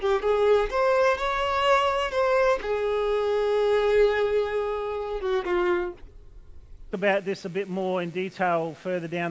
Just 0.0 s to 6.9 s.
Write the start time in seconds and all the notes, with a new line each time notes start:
0.00 G4
0.22 G#4
0.70 C5
1.17 C#5
2.11 C5
2.61 G#4
5.20 F#4
5.45 F4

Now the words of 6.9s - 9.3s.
about this a bit more in detail further down